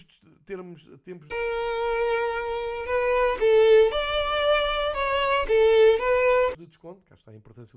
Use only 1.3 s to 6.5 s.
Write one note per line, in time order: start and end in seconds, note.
1.30 2.86 A#4
2.86 3.38 B4
3.40 3.91 A4
3.91 4.94 D5
4.94 5.46 C#5
5.47 5.99 A4
5.99 6.51 B4